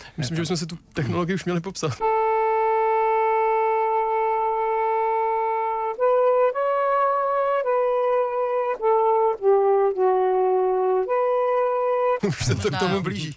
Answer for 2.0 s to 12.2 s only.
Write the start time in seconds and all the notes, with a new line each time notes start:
2.00 A4
5.97 B4
6.52 C#5
7.63 B4
8.79 A4
9.38 G4
9.93 F#4
11.06 B4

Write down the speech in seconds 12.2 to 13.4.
už se to k tomu blíží.